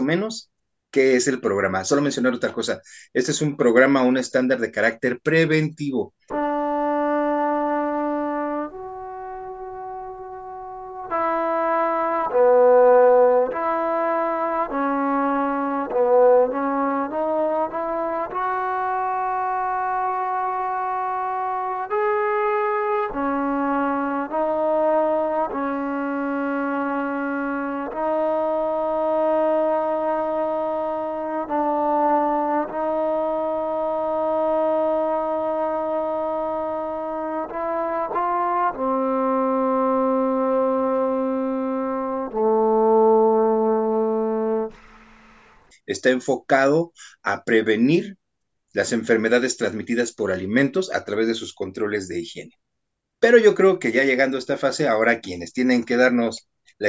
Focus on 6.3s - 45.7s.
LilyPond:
\new Staff \with { instrumentName = "trombone" } { \time 4/4 \tempo 4 = 50 d'2 fis'2 | e'4 b4 e'4 cis'4 | b8 cis'8 dis'8 e'8 fis'2~ | fis'4 gis'4 cis'4 dis'4 |
cis'2 dis'2~ | dis'4 d'4 dis'2~ | dis'2 e'8 f'8 c'4~ | c'2 a2 | }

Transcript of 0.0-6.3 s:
menos qué es el programa. Solo mencionar otra cosa. Este es un programa, un estándar de carácter preventivo